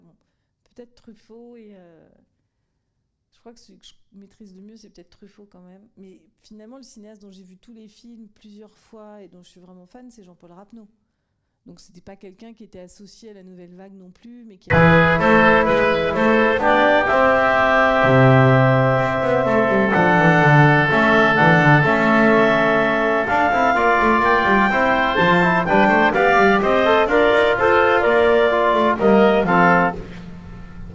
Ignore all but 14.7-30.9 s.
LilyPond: <<
  \new Staff \with { instrumentName = "clarinet" } { \time 4/4 \tempo 4 = 126 b'4 c''4 b'4 c''4 | d''4 e''2.~ | e''2. fis''4~ | fis''4 e''4 fis''4 e''4~ |
e''2 f''2 | g''2 a''4 g''4 | f''4 dis''4 d''4 c''4 | d''2 dis''4 f''4 | }
  \new Staff \with { instrumentName = "oboe" } { \time 4/4 gis'4 a'4 b'4 a'4 | g'1~ | g'2 a'2~ | a'1~ |
a'2. d''4~ | d''4 c''2 b'8 c''8 | d''4 c''4 f'2~ | f'2 ais'4 a'4 | }
  \new Staff \with { instrumentName = "trombone" } { \time 4/4 e'1 | d'4 c'2.~ | c'2. d'4~ | d'4 cis'4 d'4 cis'4~ |
cis'2 d'8 e'8 f'4~ | f'4 e'4 f'8 e'8 d'4 | g'4. a'8 ais'4 a'4 | ais'4 f'4 ais4 c'4 | }
  \new Staff \with { instrumentName = "double bass" } { \time 4/4 e4 a4 gis4 a4 | b4 c'2 c4~ | c4 c'8 b8 a8 g8 f8 e8 | d4 a4 e8 d8 a4~ |
a2 d'8 c'8 ais8 a8 | ais8 g8 c'4 f4 g8 a8 | b8 g8 c'4 d'8 dis'8 f'4 | ais4. a8 g4 f4 | }
>>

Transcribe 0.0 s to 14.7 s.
Bon, peut-être Truffaut et je crois que celui que je maîtrise le mieux, c'est peut-être Truffaut quand même. Mais finalement, le cinéaste dont j'ai vu tous les films plusieurs fois et dont je suis vraiment fan, c'est Jean-Paul Rapneau. Donc c'était pas quelqu'un qui était associé à la nouvelle vague non plus, mais qui